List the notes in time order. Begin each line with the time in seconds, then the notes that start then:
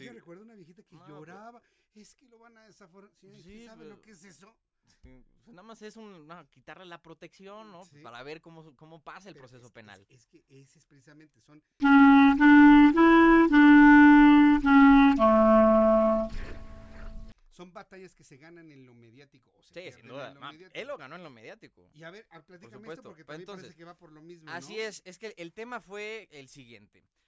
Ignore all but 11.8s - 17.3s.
11.80 C#4
12.37 D4
12.93 E4
13.48 D4
14.62 C#4
15.17 A3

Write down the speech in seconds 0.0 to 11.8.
yo recuerdo una viejita que No, pero- lloraba, es que lo van a desaforar. Señora, ¿usted Sí, sabe pero- lo que es eso? Sí, pues nada más es un, quitarle la protección, ¿no? Sí. Para ver cómo, cómo pasa el Pero proceso es- penal. Es, es que ese es precisamente, son,